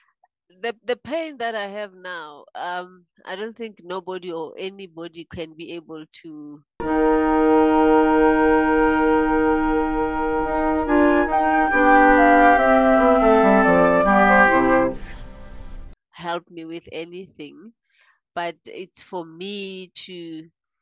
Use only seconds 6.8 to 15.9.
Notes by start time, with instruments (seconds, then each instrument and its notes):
6.80 bassoon D#3, clarinet D#4, oboe A#4, flute G5
10.44 bassoon D#4
10.86 bassoon D4, clarinet F4, flute G#5
11.26 bassoon D#4, clarinet D#4, flute G5
11.70 bassoon B3, clarinet D4, oboe G4
12.16 flute F5
12.56 bassoon C4, clarinet C4, flute E5
12.98 bassoon B3
13.20 bassoon A3, oboe A4
13.42 bassoon G3
13.64 bassoon F3, flute D5
14.03 bassoon G3, clarinet B3, oboe G4
14.28 flute C5
14.47 bassoon C3, clarinet E4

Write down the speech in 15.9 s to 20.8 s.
help me with anything. But it's for me to